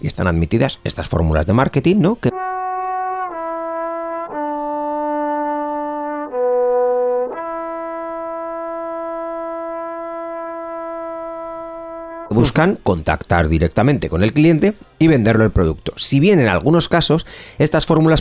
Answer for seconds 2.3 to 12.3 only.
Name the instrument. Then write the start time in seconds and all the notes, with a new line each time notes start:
trombone
2.30 F#4
3.30 E4
4.31 D4
6.30 B3
7.32 E4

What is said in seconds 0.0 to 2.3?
y están admitidas estas fórmulas de marketing, ¿no? Que